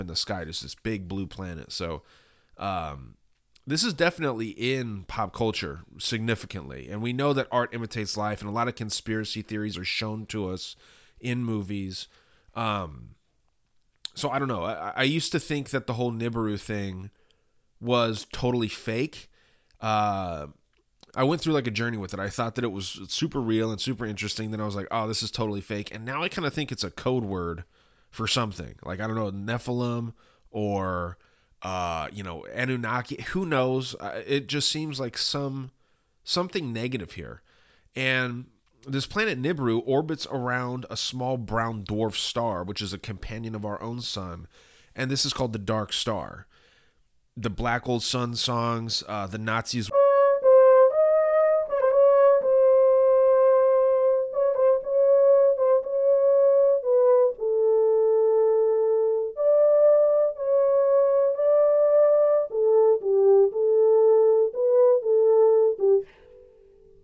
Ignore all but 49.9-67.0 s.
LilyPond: \new Staff \with { instrumentName = "horn" } { \time 4/4 \tempo 4 = 119 cis''4 c''4 dis''4. cis''16 c''16 | cis''4 c''2.~ | c''8. cis''8 c''8 cis''4. c''8 cis''16~ | cis''4.~ cis''16 b'4 a'4~ a'16~ |
a'2~ a'8. d''4~ d''16~ | d''8. cis''2 d''4~ d''16~ | d''4 a'4 g'4 a'4~ | a'4 b'4 a'4. g'8 | }